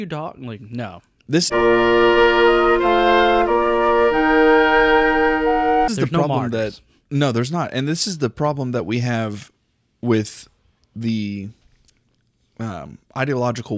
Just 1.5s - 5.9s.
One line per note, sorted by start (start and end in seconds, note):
1.50 2.15 A#2
1.50 4.10 F4
1.50 2.79 A#4
1.50 2.45 D5
2.15 2.80 A#3
2.45 2.77 D#5
2.79 3.47 A3
2.79 3.44 C5
2.79 3.46 F5
3.46 4.10 A#3
3.46 5.88 A#4
3.46 4.11 D5
4.10 5.88 D#3
4.10 5.88 D#4
4.10 5.42 G5
5.43 5.88 F#5